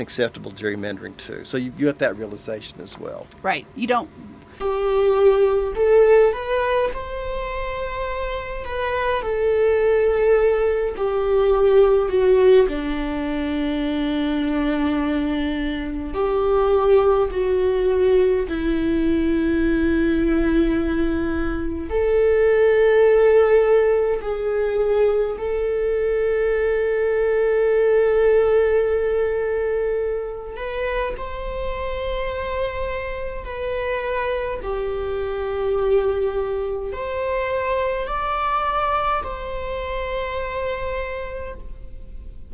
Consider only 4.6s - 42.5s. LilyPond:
\new Staff \with { instrumentName = "viola" } { \time 4/4 \tempo 4 = 52 g'4 a'8 b'8 c''4. b'8 | a'4. g'4 fis'8 d'4~ | d'2 g'4 fis'4 | e'2. a'4~ |
a'4 gis'4 a'2~ | a'2~ a'8 b'8 c''4~ | c''4 b'4 g'2 | c''4 d''4 c''2 | }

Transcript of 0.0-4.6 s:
an acceptable gerrymandering too. So you, you got that realization as well. Right. You don't.